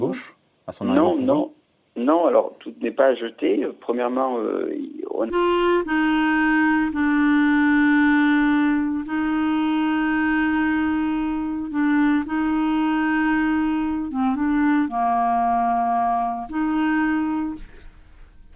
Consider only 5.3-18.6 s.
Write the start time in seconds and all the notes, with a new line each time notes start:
5.30 F4
5.85 D#4
6.92 D4
9.05 D#4
11.71 D4
12.25 D#4
14.11 C4
14.35 D4
14.88 A#3
16.49 D#4